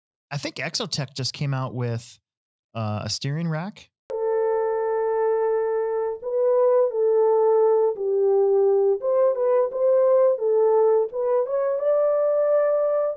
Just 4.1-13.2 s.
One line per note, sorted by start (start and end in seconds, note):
4.10 6.19 A4
6.22 6.90 B4
6.90 7.95 A4
7.95 9.00 G4
9.00 9.35 C5
9.35 9.70 B4
9.71 10.38 C5
10.38 11.08 A4
11.12 11.46 B4
11.46 11.78 C#5
11.78 13.16 D5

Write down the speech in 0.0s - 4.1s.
I think Exotek just came out with uh, a steering rack,